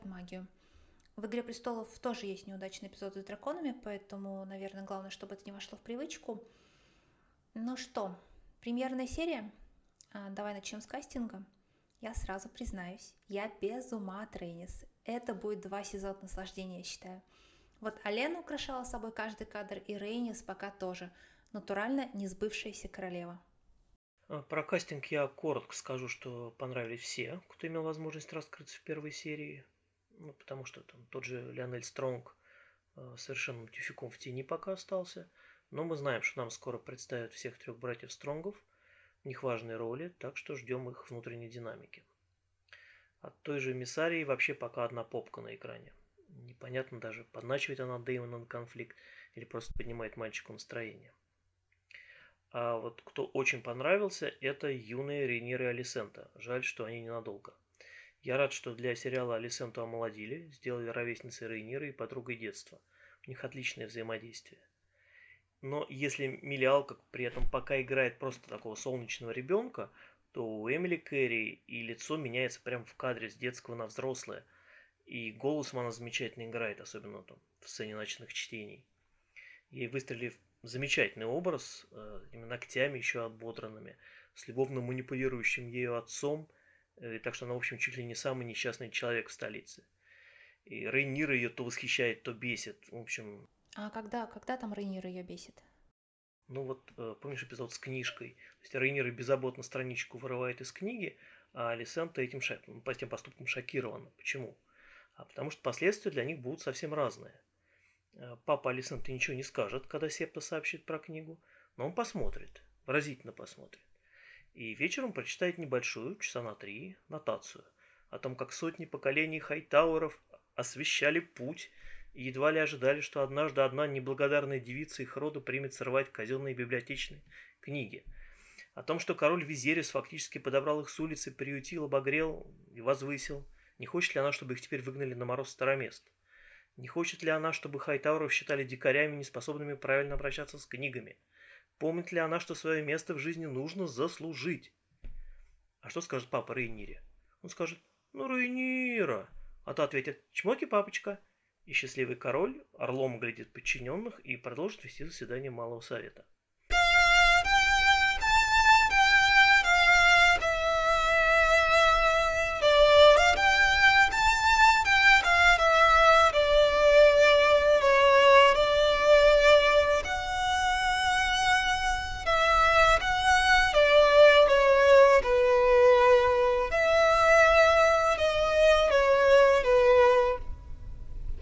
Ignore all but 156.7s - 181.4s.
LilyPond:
\new Staff \with { instrumentName = "violin" } { \time 4/4 \tempo 4 = 81 f''4 g''4 a''4 g''4 | f''4 e''2. | d''8. f''16 g''4 a''4 g''8 f''8 | e''4 d''2 cis''4 |
d''2 fis''2~ | fis''4 e''4 fis''4 d''4 | cis''4 b'2 e''4~ | e''4 dis''4 cis''4 b'4 | }